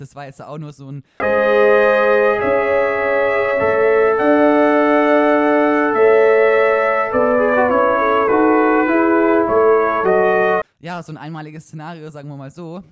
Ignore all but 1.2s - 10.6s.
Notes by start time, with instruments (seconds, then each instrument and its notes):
1.20 tuba G#3, trombone G#4, horn C5, trumpet D#5
2.39 tuba C#4, horn C#5, trumpet E5
3.59 tuba A3, trombone A4
4.18 tuba D4, horn D5, trumpet F#5
5.94 tuba A3, horn C#5, trumpet E5
7.11 tuba B3, horn B4, trumpet D5
7.38 trombone G#4
7.56 trombone F#4
7.69 tuba C#4, trombone E4, trumpet C#5
7.98 horn A4
8.28 tuba D#4, trombone F#4, trumpet B4
8.87 trombone E4, tuba E4, horn G#4
9.47 tuba A3, horn A4, trumpet C#5
10.03 tuba F#3, trombone F#4, trumpet D#5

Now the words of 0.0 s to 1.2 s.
Das war jetzt auch nur so ein,